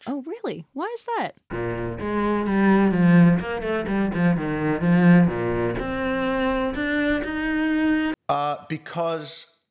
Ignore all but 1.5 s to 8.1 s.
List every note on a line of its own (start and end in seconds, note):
1.51 1.98 A#2
2.00 2.46 G#3
2.46 2.91 G3
2.91 3.39 F3
3.39 3.61 A#3
3.61 3.85 A3
3.87 4.11 G3
4.14 4.36 F3
4.36 4.81 D#3
4.81 5.27 F3
5.27 5.75 A#2
5.79 6.74 C4
6.74 7.22 D4
7.24 8.14 D#4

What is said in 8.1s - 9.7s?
Uh, because